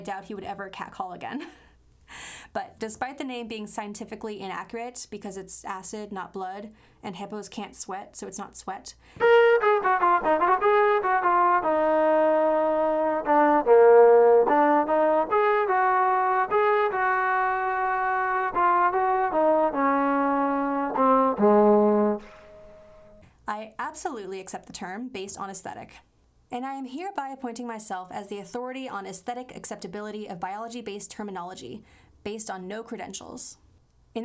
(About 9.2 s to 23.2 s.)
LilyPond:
\new Staff \with { instrumentName = "trombone" } { \time 4/4 \tempo 4 = 148 ais'4 gis'8 fis'8 f'8 dis'8 f'16 fis'16 gis'8~ | gis'8 fis'8 f'4 dis'2~ | dis'2 d'4 ais4~ | ais4 d'4 dis'4 gis'4 |
fis'2 gis'4 fis'4~ | fis'2. f'4 | fis'4 dis'4 cis'2~ | cis'4 c'4 gis2 | }